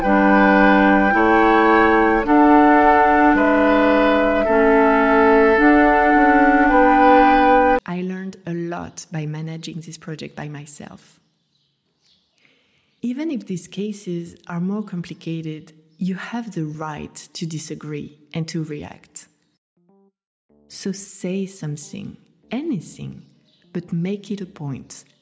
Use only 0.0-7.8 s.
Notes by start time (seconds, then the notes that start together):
0.00 G3 D4 B4 G5
1.10 A3 E4 C#5
2.23 D4 A4 F#5
3.34 G#3 B4 E5
4.44 A3 C#4 A4
5.56 D4 F#5
6.15 C#4
6.67 B3 B4 G5